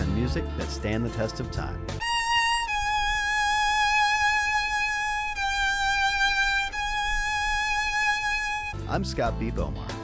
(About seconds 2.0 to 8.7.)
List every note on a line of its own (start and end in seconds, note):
2.00 2.67 A#5
2.67 5.35 G#5
5.35 6.69 G5
6.72 8.73 G#5